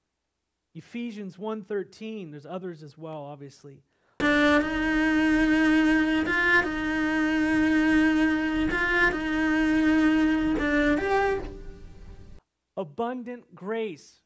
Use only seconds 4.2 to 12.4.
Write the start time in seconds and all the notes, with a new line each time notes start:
4.20 D4
4.61 D#4
6.26 F4
6.63 D#4
8.71 F4
9.11 D#4
10.59 D4
10.98 G4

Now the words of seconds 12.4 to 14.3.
Abundant grace.